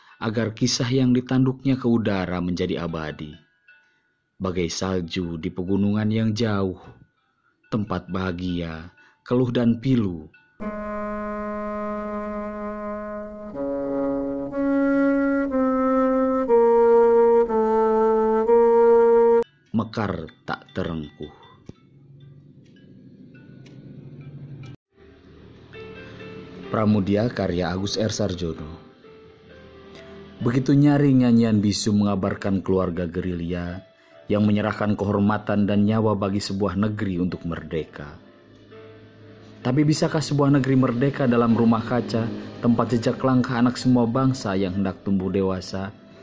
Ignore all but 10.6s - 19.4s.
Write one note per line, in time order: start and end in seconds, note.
10.60 13.52 G#3
13.52 14.49 C#3
14.49 15.48 C#4
15.49 16.47 C4
16.47 17.45 A#3
17.47 18.45 A3
18.45 19.43 A#3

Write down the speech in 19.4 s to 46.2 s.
mekar tak terengkuh. Pramudia karya Agus R. Sarjono Begitu nyaring nyanyian bisu mengabarkan keluarga gerilya yang menyerahkan kehormatan dan nyawa bagi sebuah negeri untuk merdeka. Tapi bisakah sebuah negeri merdeka dalam rumah kaca, tempat jejak langkah anak semua bangsa yang hendak tumbuh dewasa,